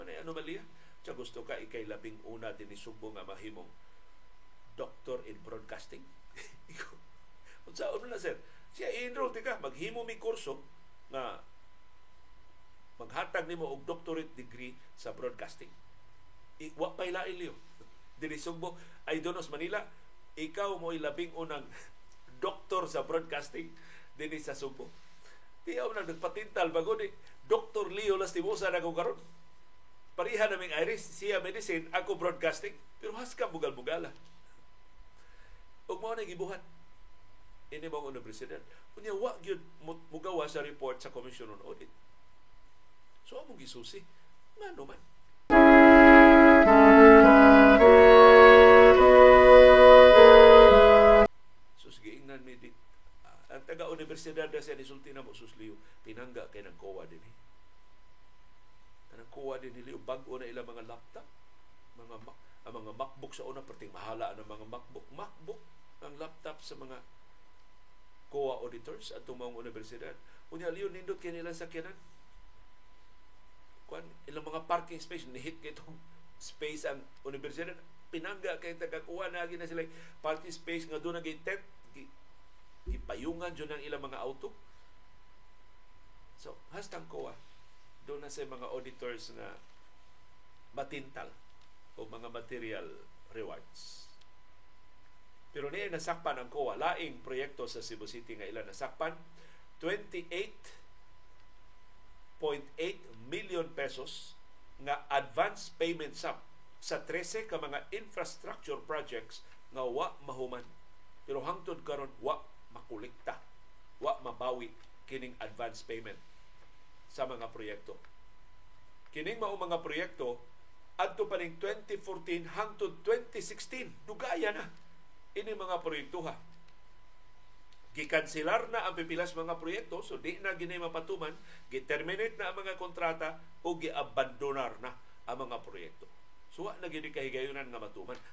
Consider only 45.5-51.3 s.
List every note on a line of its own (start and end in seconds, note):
45.50 46.64 C#4
45.50 46.65 E4
45.50 46.65 G#4
45.50 48.97 E5
46.64 46.93 G#3
46.64 47.80 C#4
46.64 47.23 A4
46.94 47.22 A3
47.22 47.78 G#3
47.22 47.78 B4
47.78 48.94 A#3
47.78 50.11 F#4
47.78 48.94 C#5
48.94 50.12 B3
48.94 51.25 B4
48.94 50.69 D#5
50.11 50.69 A#3
50.11 51.26 G#4
50.69 51.26 G#3
50.69 51.26 E5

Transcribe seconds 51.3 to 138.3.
So sige ingnan mi di, uh, ang taga universidad sa nisulti na mo susliyo pinangga kay nang kowa din eh. Tanang kowa din nili bag-o na ilang mga laptop, mga ang mga MacBook sa una perting mahala ang mga MacBook. MacBook ang laptop sa mga COA auditors at mga universidad. Unya liyo nindot kay nila sa kwan ilang mga parking space ni hit kay itong space ang universidad. Pinangga kay tagakuha na na sila parking space nga doon naging tent ipayungan dyan ang ilang mga auto. So hastang kuha doon na sa mga auditors na matintal o mga material rewards. Pero niya nasakpan ang COA laing proyekto sa Cebu City nga ilan nasakpan. 28 1.8 million pesos nga advance payment sum sa 13 ka mga infrastructure projects nga wa mahuman. Pero hangtod karon wa makulikta, wa mabawi kining advance payment sa mga proyekto. Kining mao mga proyekto adto pa ning 2014 hangtod 2016 dugaya na ini mga proyekto ha. gikanselar na ang pipilas mga proyekto so di na ginay mapatuman gi-terminate na ang mga kontrata o gi-abandonar na ang mga proyekto so wa na gid kahigayunan nga matuman